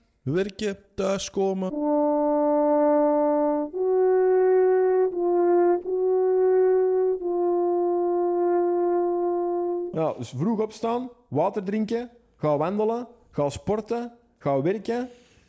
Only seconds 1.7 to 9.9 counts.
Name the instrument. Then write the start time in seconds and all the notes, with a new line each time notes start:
horn
1.70 D4
3.73 F#4
5.11 F4
5.84 F#4
7.20 F4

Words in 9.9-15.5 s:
Ja, dus vroeg opstaan, water drinken, ga wandelen, ga sporten, ga werken.